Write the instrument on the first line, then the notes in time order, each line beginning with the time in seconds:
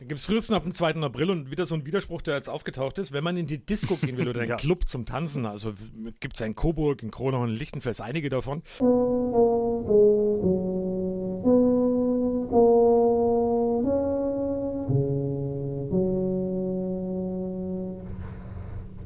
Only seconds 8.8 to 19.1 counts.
tuba
8.80 B3
9.32 A#3
9.87 G#3
10.42 F#3
11.43 B3
12.52 A#3
13.83 C#4
14.89 C#3
15.91 F#3